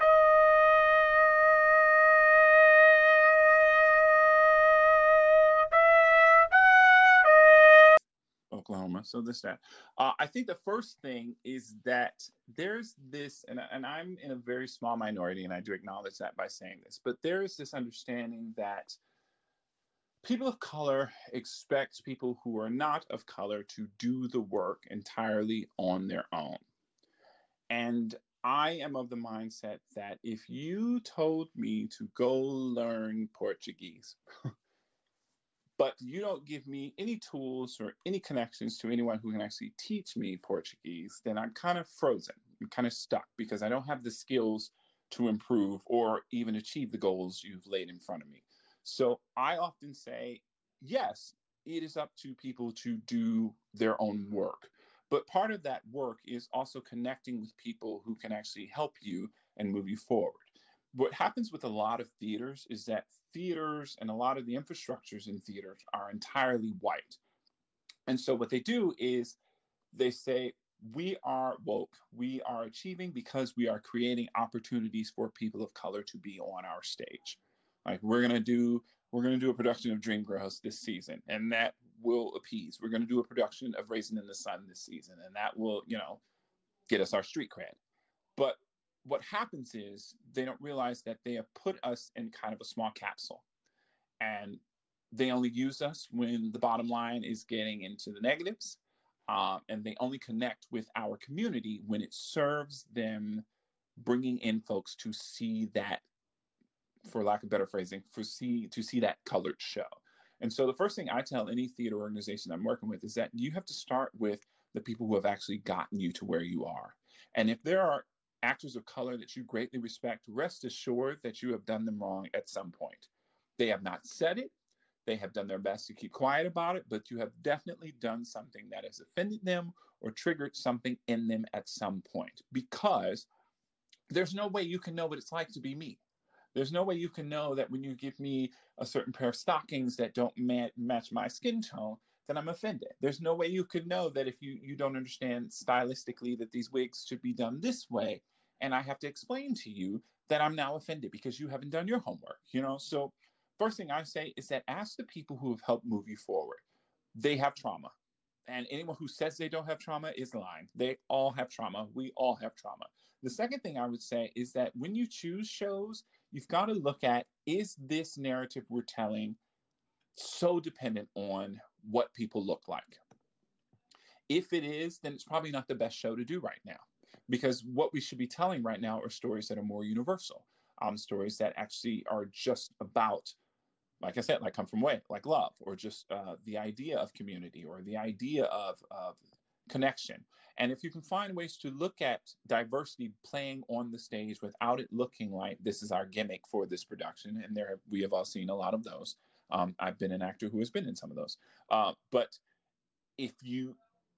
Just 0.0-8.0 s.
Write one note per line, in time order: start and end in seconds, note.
0.00 5.70 D#5
5.71 6.47 E5
6.51 7.24 F#5
7.24 7.97 D#5